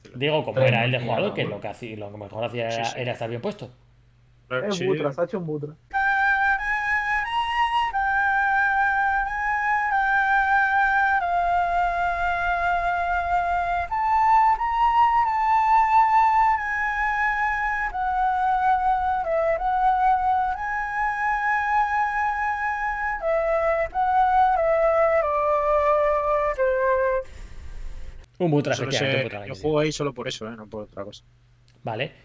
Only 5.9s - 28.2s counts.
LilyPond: \new Staff \with { instrumentName = "flute" } { \time 4/4 \tempo 4 = 90 g''4 gis''4 ais''4 g''4~ | g''4 gis''4 g''2 | f''1 | a''4 ais''4 a''2 |
gis''2 fis''2 | e''8 fis''4. gis''2~ | gis''2 e''4 fis''4 | e''4 d''2 c''4 | }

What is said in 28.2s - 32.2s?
Un Butra, solo sé- un yo juego ahí solo por eso, ¿eh? no por otra cosa. Vale.